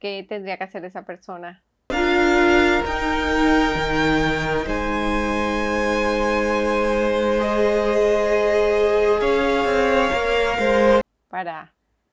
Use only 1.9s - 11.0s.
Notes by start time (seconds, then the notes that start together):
1.90 D4 F4 A#4 F5
2.85 D#4 G5
3.75 D#3
4.65 G#3 C5 G#5
7.39 G#4 D#5
9.20 C#4 C#5 F5
9.64 C4
10.10 A#3 A#4
10.57 G#3 C5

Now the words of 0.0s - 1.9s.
¿Qué tendría que hacer esa persona